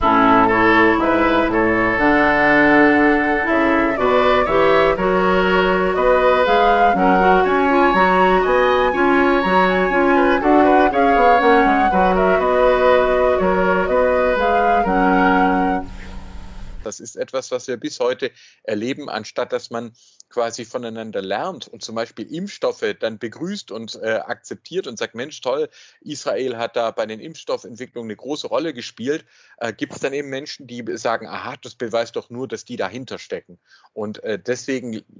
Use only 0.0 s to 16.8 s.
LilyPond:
<<
  \new Staff \with { instrumentName = "flute" } { \time 4/4 \tempo 4 = 121 a'4 cis''4 e''4 cis''4 | fis''2. e''4 | d''4 e''4 cis''2 | dis''4 f''4 fis''4 gis''4 |
ais''4 gis''2 ais''8 gis''8~ | gis''4 fis''4 f''4 fis''4~ | fis''8 e''8 dis''2 cis''4 | dis''4 f''4 fis''2 | }
  \new Staff \with { instrumentName = "oboe" } { \time 4/4 e'4 a'4 b'4 a'4~ | a'1 | b'4 cis''4 ais'2 | b'2 ais'4 cis''4~ |
cis''4 dis''4 cis''2~ | cis''8 b'8 a'8 b'8 cis''2 | b'8 ais'8 b'2 ais'4 | b'2 ais'2 | }
  \new Staff \with { instrumentName = "clarinet" } { \time 4/4 cis'4 e'2. | d'2. e'4 | fis'4 g'4 fis'2~ | fis'4 gis'4 cis'8 fis'4 f'8 |
fis'2 f'4 fis'4 | f'4 fis'4 gis'4 cis'4 | fis'1~ | fis'4 gis'4 cis'2 | }
  \new Staff \with { instrumentName = "bassoon" } { \time 4/4 a,2 gis,4 a,4 | d2. cis4 | b,4 e4 fis2 | b4 gis4 fis4 cis'4 |
fis4 b4 cis'4 fis4 | cis'4 d'4 cis'8 b8 ais8 gis8 | fis4 b2 fis4 | b4 gis4 fis2 | }
>>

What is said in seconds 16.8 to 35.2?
Das ist etwas, was wir bis heute erleben, anstatt dass man quasi voneinander lernt und zum Beispiel Impfstoffe dann begrüßt und äh, akzeptiert und sagt, Mensch, toll, Israel hat da bei den Impfstoffentwicklungen eine große Rolle gespielt, äh, gibt es dann eben Menschen, die sagen, aha, das beweist doch nur, dass die dahinter stecken. Und äh, deswegen